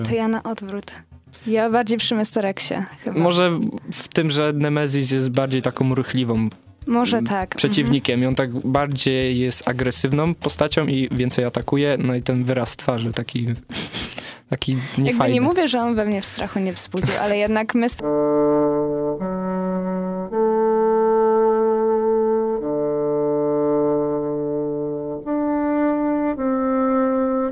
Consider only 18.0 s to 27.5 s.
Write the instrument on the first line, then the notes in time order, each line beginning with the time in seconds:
bassoon
18.00 D3
19.19 F#3
20.30 A3
22.59 D3
25.24 D4
26.36 C4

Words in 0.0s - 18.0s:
to ja na odwrót. Ja bardziej przy. Xie chyba. Może w tym, że Nemezis jest bardziej taką ruchliwą Może m, tak. przeciwnikiem. I on tak bardziej jest agresywną postacią i więcej atakuje. No i ten wyraz twarzy taki, taki Mhm. Jakby niefajny. nie mówię, że on we mnie w strachu nie wzbudził, ale jednak Mr.